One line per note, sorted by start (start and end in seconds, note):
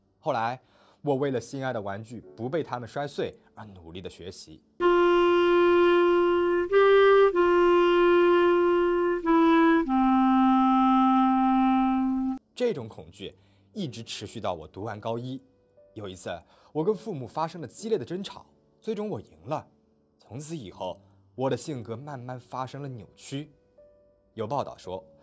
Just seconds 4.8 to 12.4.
4.80 6.69 F4
6.69 7.31 G4
7.31 9.21 F4
9.22 9.84 E4
9.84 12.37 C4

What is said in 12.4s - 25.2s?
这种恐惧一直持续到我读完高一。有一次，我跟父母发生了激烈的争吵，最终我赢了。从此以后，我的性格慢慢发生了扭曲。有报道说，